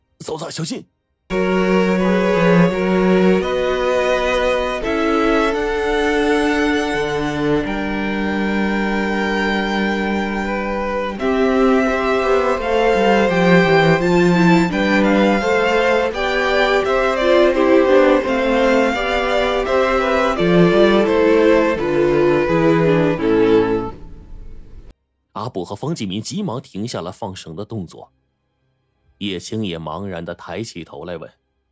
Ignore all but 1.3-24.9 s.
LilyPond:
<<
  \new Staff \with { instrumentName = "violin" } { \time 4/4 \tempo 4 = 85 cis''2. dis''4~ | dis''4 e''4 fis''2~ | fis''4 g''2.~ | g''2 e''2 |
f''4 g''4 a''4 g''8 f''8~ | f''4 g''4 e''8 d''8 c''4 | f''2 e''4 d''4 | c''4 b'2 a'4 | }
  \new Staff \with { instrumentName = "violin" } { \time 4/4 ais'4 b'4 ais'4 b'4~ | b'4 a'2.~ | a'4 ais'2.~ | ais'4 b'4 g'4 c''4~ |
c''2. b'4 | c''4 d''4 c''4 g'4 | c''4 d''4 c''8 b'8 a'4~ | a'2 gis'4 e'4 | }
  \new Staff \with { instrumentName = "viola" } { \time 4/4 fis'4 gis'4 fis'2~ | fis'4 e'4 d'2~ | d'1~ | d'2 c'4 g'4 |
a'4 g'4 f'8 e'8 d'4 | a'4 g'4. f'8 e'8 d'8 | c'4 g'2 f'4 | e'4 f'4 e'8 d'8 cis'4 | }
  \new Staff \with { instrumentName = "cello" } { \time 4/4 fis4. f8 fis4 b4~ | b4 cis'4 d'2 | d4 g2.~ | g2 c'4. b8 |
a8 g8 f8 e8 f4 g4 | a4 b4 c'4. b8 | a4 b4 c'4 f8 g8 | a4 d4 e4 a,4 | }
>>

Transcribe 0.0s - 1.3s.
：“嫂子，小心！”